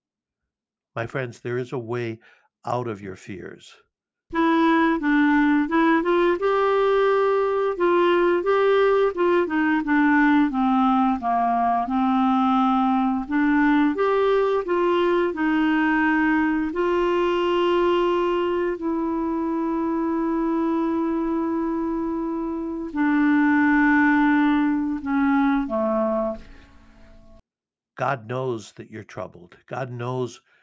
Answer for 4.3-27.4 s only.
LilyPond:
\new Staff \with { instrumentName = "clarinet" } { \time 4/4 \tempo 4 = 87 e'4 d'4 e'8 f'8 g'4~ | g'4 f'4 g'4 f'8 dis'8 | d'4 c'4 ais4 c'4~ | c'4 d'4 g'4 f'4 |
dis'2 f'2~ | f'4 e'2.~ | e'2. d'4~ | d'2 cis'4 a4 | }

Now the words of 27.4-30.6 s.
God knows that you're troubled. God knows